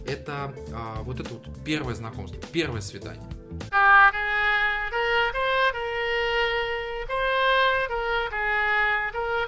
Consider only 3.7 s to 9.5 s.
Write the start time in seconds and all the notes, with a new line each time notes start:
3.72 G4
4.12 G#4
4.91 A#4
5.33 C5
5.73 A#4
7.09 C5
7.89 A#4
8.31 G#4
9.13 A#4